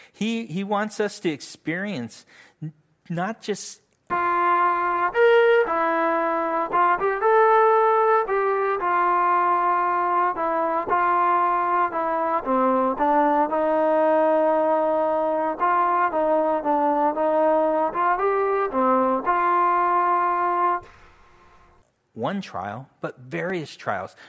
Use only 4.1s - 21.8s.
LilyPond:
\new Staff \with { instrumentName = "trombone" } { \time 4/4 \tempo 4 = 115 f'2 ais'4 e'4~ | e'4 f'8 g'8 a'2 | g'4 f'2. | e'4 f'2 e'4 |
c'4 d'4 dis'2~ | dis'2 f'4 dis'4 | d'4 dis'4. f'8 g'4 | c'4 f'2. | }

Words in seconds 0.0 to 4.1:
He, he wants us to experience not just